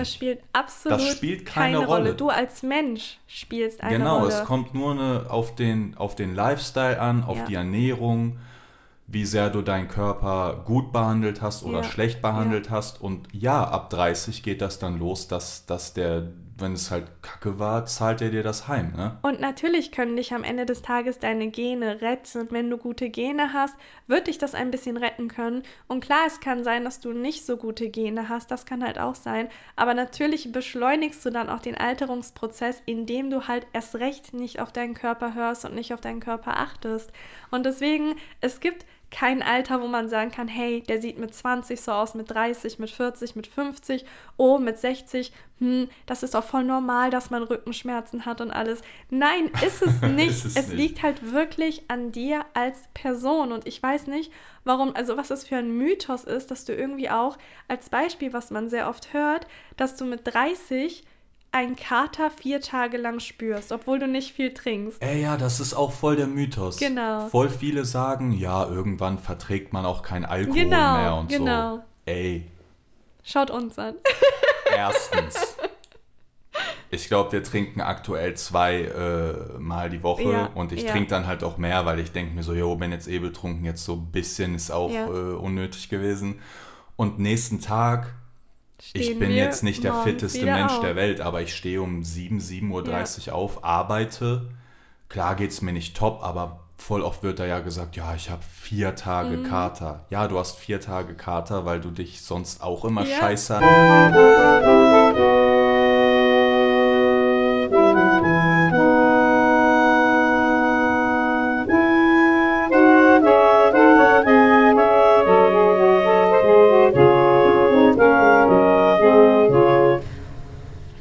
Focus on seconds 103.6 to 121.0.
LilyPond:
<<
  \new Staff \with { instrumentName = "clarinet" } { \time 4/4 \tempo 4 = 117 g''4 fis''4 e''4 dis''4~ | dis''1 | e''8 fis''8 gis''4 fis''2~ | fis''2.~ fis''8. gis''16~ |
gis''4.~ gis''16 fis''4 e''4 fis''16~ | fis''8. gis''4 e''4 dis''4~ dis''16~ | dis''2 cis''2 | f''4 dis''2 cis''4 | }
  \new Staff \with { instrumentName = "saxophone" } { \time 4/4 b'4 a'4 g'8 a'8 b'4~ | b'1~ | b'1~ | b'1~ |
b'4.~ b'16 c''4 cis''4 c''16~ | c''16 cis''8 dis''4 cis''2~ cis''16~ | cis''8. c''4~ c''16 gis'2 | ais'2 gis'2 | }
  \new Staff \with { instrumentName = "saxophone" } { \time 4/4 e'8 d'8 c'8 d'8 e'4 fis'4~ | fis'1 | e'2 dis'2~ | dis'2.~ dis'8. e'16~ |
e'4.~ e'16 fis'4 gis'4 a'16~ | a'8. gis'2 a'8 gis'8 fis'16~ | fis'16 a'8. gis'8 fis'8 f'4. dis'8 | cis'2 c'4 f'4 | }
  \new Staff \with { instrumentName = "tuba" } { \time 4/4 e4 a8 b8 c'4 b4~ | b1 | g8 fis8 e4 b2~ | b2.~ b8. e'16~ |
e'4.~ e'16 dis'4 cis'4 dis'16~ | dis'16 cis'8 c'4 cis'4 fis4~ fis16~ | fis4 gis4 cis4 cis'8 c'8 | ais8 gis8 fis4 gis4 cis4 | }
>>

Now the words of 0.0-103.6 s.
Das spielt absolut Das spielt keine keine Rolle. Rolle. Du als Mensch spielst eine genau, Rolle. es kommt nur ne, auf, den, auf den Lifestyle an, auf Ja. die Ernährung, wie sehr du deinen Körper gut behandelt hast oder Ja. schlecht behandelt hast. Und ja, ab 30 geht das dann los, dass, dass der, wenn es halt kacke war, zahlt er dir das heim. Ne? Und natürlich können dich am Ende des Tages deine Gene retten. Und wenn du gute Gene hast, wird dich das ein bisschen retten können. Und klar, es kann sein, dass du nicht so gute Gene hast. Das kann halt auch sein. Aber natürlich beschleunigst du dann auch den Alterungsprozess, indem du halt erst recht nicht auf deinen Körper hörst und nicht auf deinen Körper achtest. Und deswegen, es gibt kein Alter, wo man sagen kann, hey, der sieht mit 20 so aus, mit 30, mit 40, mit 50, oh, mit 60, hm, das ist auch voll normal, dass man Rückenschmerzen hat und alles. Nein, ist es nicht. Ist es es nicht. liegt halt wirklich an dir als Person und ich weiß nicht, warum, also was das für ein Mythos ist, dass du irgendwie auch als Beispiel, was man sehr oft hört, dass du mit 30 einen Kater vier Tage lang spürst, obwohl du nicht viel trinkst. Ey, ja, das ist auch voll der Mythos. Genau. Voll viele sagen, ja, irgendwann verträgt man auch kein Alkohol Genau, mehr und genau. so. Ey, Schaut uns an. erstens. Ich glaube, wir trinken aktuell zwei äh, Mal die Woche Ja, und ich ja. trinke dann halt auch mehr, weil ich denke mir so, jo, bin jetzt eh betrunken, jetzt so ein bisschen ist auch Ja. äh, unnötig gewesen. Und nächsten Tag, ich bin jetzt nicht der fitteste Mensch auf. der Welt, aber ich stehe um 7, 7.30 Uhr auf, arbeite. Klar geht's mir nicht top, aber voll oft wird da ja gesagt, ja, ich habe vier Tage Mhm. Kater. Ja, du hast vier Tage Kater, weil du dich sonst auch immer Ja, scheiße ja,